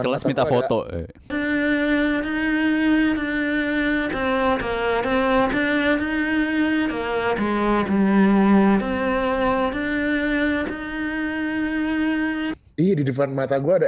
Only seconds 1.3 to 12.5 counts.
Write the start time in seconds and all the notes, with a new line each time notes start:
1.30 D4
2.23 D#4
3.16 D4
4.13 C4
4.60 A#3
5.03 C4
5.52 D4
5.99 D#4
6.89 A#3
7.38 G#3
7.88 G3
8.80 C4
9.72 D4
10.69 D#4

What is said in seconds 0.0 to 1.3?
kelas minta gua ada- foto. eh.